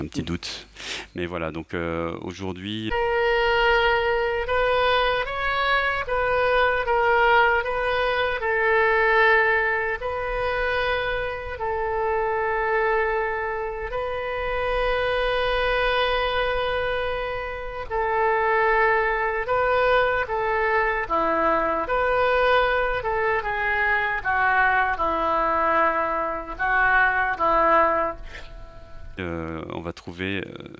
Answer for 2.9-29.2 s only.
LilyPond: \new Staff \with { instrumentName = "oboe" } { \time 4/4 \tempo 4 = 76 ais'2 b'4 cis''4 | b'4 ais'4 b'4 a'4~ | a'4 b'2 a'4~ | a'2 b'2~ |
b'2. a'4~ | a'4 b'4 a'4 e'4 | b'4. a'8 gis'4 fis'4 | e'2 fis'4 e'4 | }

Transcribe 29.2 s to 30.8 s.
euh, on va trouver